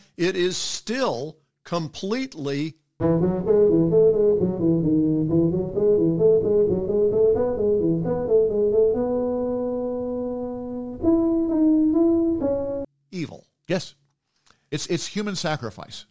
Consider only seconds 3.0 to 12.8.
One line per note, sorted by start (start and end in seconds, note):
3.00 3.20 E3
3.20 3.43 F#3
3.46 3.69 G#3
3.69 3.90 E3
3.90 4.12 A3
4.12 4.35 G#3
4.39 4.59 F#3
4.59 4.82 E3
4.82 5.28 D#3
5.29 5.51 E3
5.51 5.74 F#3
5.75 5.97 G#3
5.97 6.17 E3
6.17 6.40 A3
6.43 6.66 G#3
6.68 6.87 F#3
6.87 7.10 G#3
7.11 7.34 A3
7.35 7.57 B3
7.57 7.80 G#3
7.80 8.03 E3
8.04 8.27 B3
8.27 8.49 A3
8.49 8.71 G#3
8.71 8.93 A3
8.93 10.99 B3
11.03 11.48 E4
11.48 11.93 D#4
11.93 12.39 E4
12.41 12.85 C#4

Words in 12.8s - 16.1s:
evil. Yes. It's, it's human sacrifice.